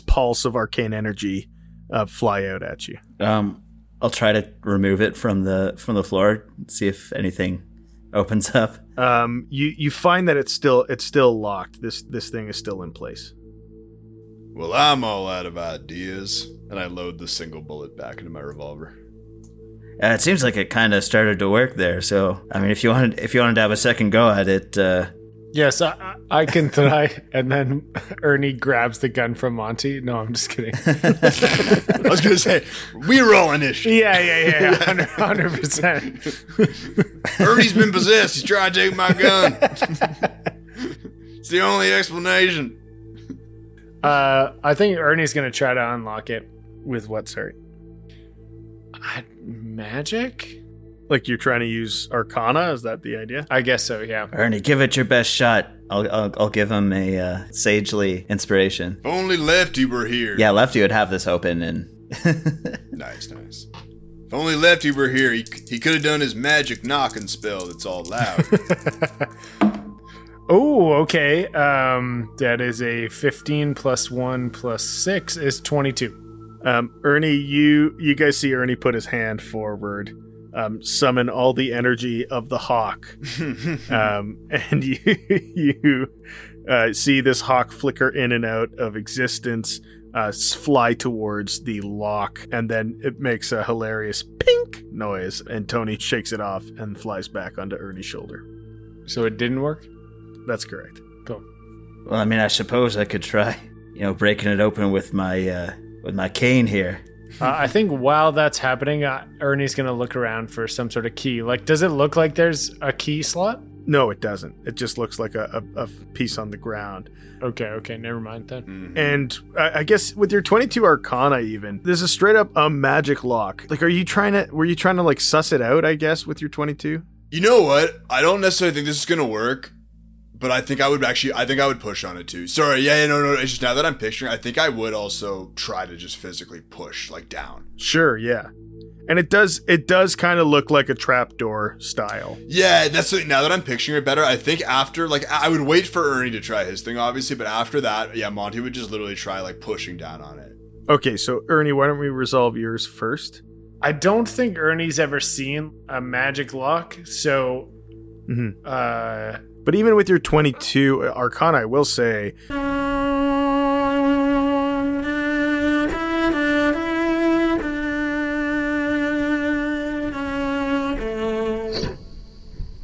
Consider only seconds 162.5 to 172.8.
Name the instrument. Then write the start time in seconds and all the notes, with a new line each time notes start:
cello
162.50 C#4
165.03 D4
165.92 E4
166.32 D4
166.73 E4
167.61 D4
170.12 C#4
170.99 A3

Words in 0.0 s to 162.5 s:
pulse of arcane energy uh, fly out at you. Um, I'll try to remove it from the from the floor. See if anything opens up. Um, you you find that it's still it's still locked. This this thing is still in place. Well, I'm all out of ideas, and I load the single bullet back into my revolver. Uh, it seems like it kind of started to work there. So, I mean, if you wanted if you wanted to have a second go at it, uh, Yes, I, I- can try. and then Ernie grabs the gun from Monty. No, I'm just kidding. I was gonna say we roll initiative. yeah, yeah, yeah. 100 percent. Ernie's been possessed. He's trying to take my gun. it's the only explanation. Uh, I think Ernie's gonna try to unlock it. With what, sorry? I, magic? Like you're trying to use Arcana? Is that the idea? I guess so. Yeah. Ernie, give it your best shot. I'll I'll, I'll give him a uh, sagely inspiration. If only Lefty were here. Yeah, Lefty would have this open and. Nice, nice. If only Lefty were here, he, he could have done his magic knocking spell that's all loud. Oh, okay. Um, that is a 15 plus one plus six is 22. Um, Ernie, you you guys see Ernie put his hand forward, um, summon all the energy of the hawk, um, and you you uh, see this hawk flicker in and out of existence, uh, fly towards the lock, and then it makes a hilarious pink noise, and Tony shakes it off and flies back onto Ernie's shoulder. So it didn't work? That's correct. Cool. Well, I mean, I suppose I could try, you know, breaking it open with my uh, with my cane here. Uh, I think while that's happening, uh, Ernie's going to look around for some sort of key. Like, does it look like there's a key slot? No, it doesn't. It just looks like a, a, a piece on the ground. Okay, okay, never mind then. Mhm. And I I guess with your 22 Arcana, even there's a straight up a magic lock. Like, are you trying to? Were you trying to like suss it out? I guess with your 22. You know what? I don't necessarily think this is gonna work, but I think I would actually. I think I would push on it too. Sorry, yeah, yeah, no, no. It's just now that I'm picturing, I think I would also try to just physically push like down. Sure, yeah. And it does. It does kind of look like a trapdoor style. Yeah, that's the, now that I'm picturing it better. I think after like I I would wait for Ernie to try his thing, obviously, but after that, yeah, Monty would just literally try like pushing down on it. Okay, so Ernie, why don't we resolve yours first? I don't think Ernie's ever seen a magic lock, so Mhm. uh But even with your 22 Arcana, I will say,